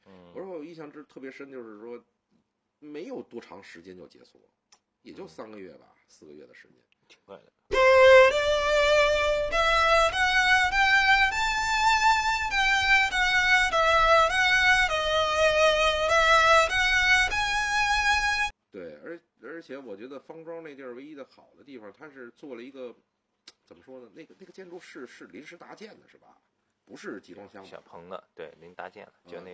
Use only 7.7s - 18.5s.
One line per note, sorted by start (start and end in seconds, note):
7.73 8.30 C5
8.30 9.50 D5
9.51 10.11 E5
10.12 10.71 F#5
10.71 11.31 G5
11.31 12.50 A5
12.50 13.10 G5
13.11 13.71 F#5
13.71 14.29 E5
14.29 14.88 F#5
14.88 16.08 D#5
16.08 16.68 E5
16.69 17.29 F#5
17.31 18.51 G#5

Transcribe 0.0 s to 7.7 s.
嗯我说我印象之特别深，就是说没有多长时间就结束了，也嗯就三个月吧，四个月的时间。挺快的。